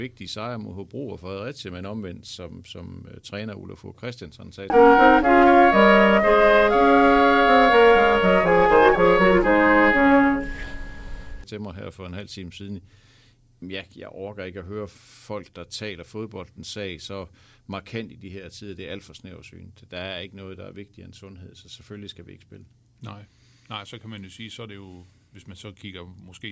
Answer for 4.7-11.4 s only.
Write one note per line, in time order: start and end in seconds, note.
4.70 4.96 A#3
4.70 4.97 C#4
4.70 5.22 A#4
4.70 5.20 F#5
4.97 5.20 C4
4.97 5.22 D#4
5.20 5.70 C#4
5.20 5.72 F4
5.20 5.45 G#4
5.20 5.72 F5
5.45 6.20 C#5
5.72 6.22 G3
5.72 6.22 A#4
5.72 6.69 D#5
6.22 6.73 G#3
6.22 7.69 G#4
6.22 6.71 C5
6.69 7.46 C#4
6.69 8.69 C#5
6.69 8.18 F5
7.46 7.71 C4
7.69 7.95 A#3
7.69 8.43 A#4
7.95 8.19 G#3
8.21 8.43 F#3
8.21 8.45 D#5
8.43 8.68 F3
8.43 8.80 G#4
8.43 8.95 G#5
8.69 8.94 D#3
8.69 8.91 C5
8.80 8.93 F#4
8.91 9.19 F3
8.91 9.20 G#4
8.91 9.41 C#5
8.91 9.17 C#5
9.17 9.43 F#3
9.17 9.32 F#4
9.17 9.42 A#4
9.32 9.43 F4
9.41 9.93 G#3
9.41 9.92 D#4
9.41 10.41 G#4
9.41 9.92 C5
9.92 10.44 C#3
9.92 10.41 C#4
9.92 10.42 C#5